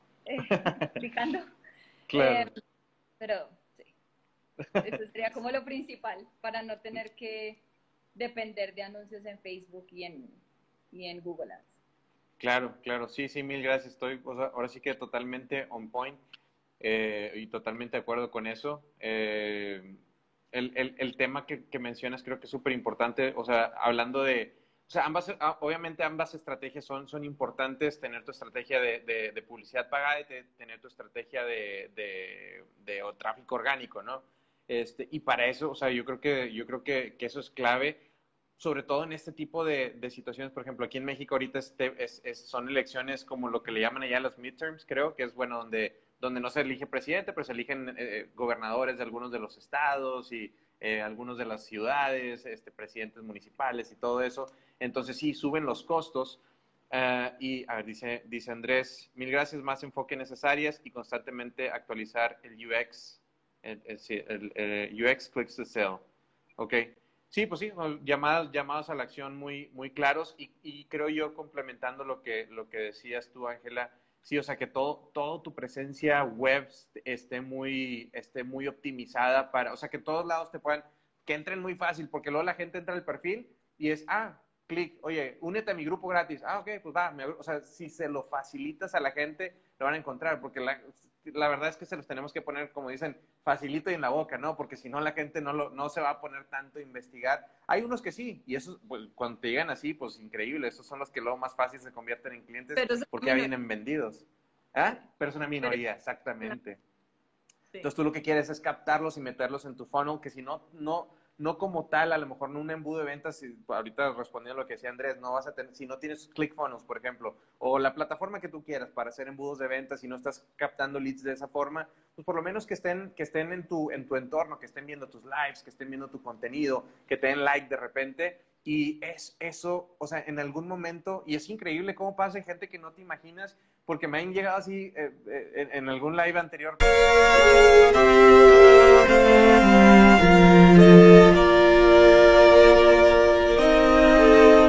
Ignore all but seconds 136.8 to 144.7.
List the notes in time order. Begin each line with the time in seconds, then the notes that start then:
136.80 A#3 A#4 C#5 F5
137.39 G#4
137.93 C4 G4 C5 E5
138.49 A#3
139.05 A3 C4 F5
139.61 G3
140.19 F3 F4 A#4
140.76 A4 D#5
141.33 A#3 A#4 D5
143.57 C4 D#4 D#5
144.16 A4